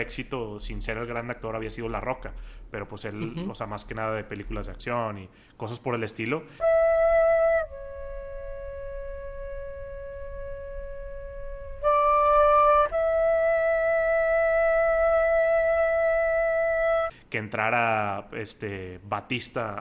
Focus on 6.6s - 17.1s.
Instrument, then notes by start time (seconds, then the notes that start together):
flute
6.60 E5
7.62 C#5
11.82 D5
12.91 E5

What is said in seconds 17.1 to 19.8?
que entrara este Batista